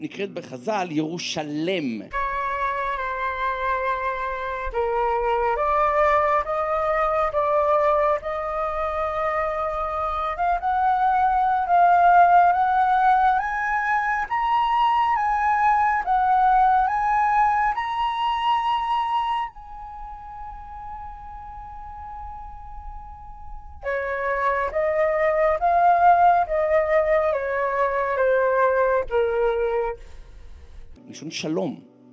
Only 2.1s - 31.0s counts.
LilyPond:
\new Staff \with { instrumentName = "flute" } { \time 4/4 \tempo 4 = 69 cis''4 c''2 ais'4 | d''4 dis''4 d''4 dis''4~ | dis''4. f''16 fis''4~ fis''16 f''4 | fis''4 gis''4 ais''4 gis''4 |
fis''4 gis''4 ais''2 | gis''1~ | gis''4 cis''4 dis''4 f''4 | dis''4 cis''4 c''4 ais'4 | }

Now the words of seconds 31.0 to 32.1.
מלשון שלום,